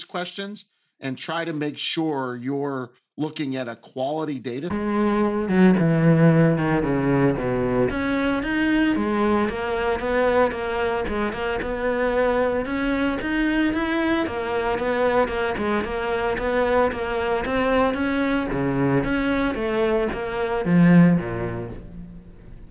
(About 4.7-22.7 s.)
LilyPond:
\new Staff \with { instrumentName = "cello" } { \time 4/4 \tempo 4 = 113 gis4. fis8 e4. dis8 | cis4 b,4 cis'4 dis'4 | gis4 ais4 b4 ais4 | gis8 ais8 b2 cis'4 |
dis'4 e'4 ais4 b4 | ais8 gis8 ais4 b4 ais4 | c'4 cis'4 cis4 cis'4 | a4 ais4 f4 ais,4 | }